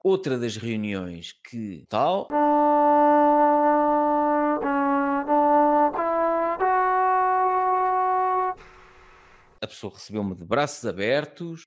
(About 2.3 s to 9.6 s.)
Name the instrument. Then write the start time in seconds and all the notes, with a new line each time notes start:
trombone
2.30 D4
4.63 C#4
5.26 D4
5.96 E4
6.59 F#4